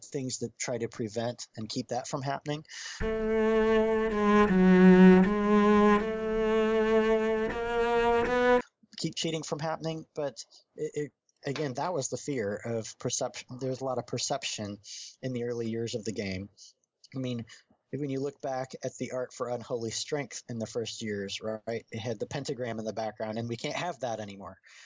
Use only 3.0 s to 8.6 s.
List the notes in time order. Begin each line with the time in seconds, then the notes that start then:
3.01 A3
4.10 G#3
4.48 F#3
5.25 G#3
6.00 A3
7.50 A#3
8.26 B3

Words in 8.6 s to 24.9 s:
keep cheating from happening. But it, it again, that was the fear of perception. There was a lot of perception in the early years of the game. I mean, when you look back at the art for unholy strength in the first years, right? It had the pentagram in the background, and we can't have that anymore.